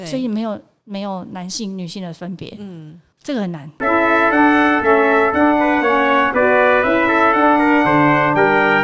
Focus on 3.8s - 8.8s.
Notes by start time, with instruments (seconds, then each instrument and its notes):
3.80 tuba C#4, saxophone E4, trumpet A4 E5
4.30 tuba D4, saxophone D4, trumpet F#5
4.81 tuba A3, saxophone C#4, trumpet E5
5.33 tuba D4, saxophone D4, trumpet F#5
5.59 trumpet B4
5.80 tuba A#3, saxophone C#4, trumpet C#5
6.33 tuba B3, saxophone F#4, trumpet B4 D5
6.83 tuba C#4, saxophone E4, trumpet E5
7.07 trumpet A4
7.33 tuba D4, saxophone D4, trumpet F#5
7.58 trumpet A#4
7.84 tuba D3, trumpet C5
8.34 tuba G3, trumpet A#4 G5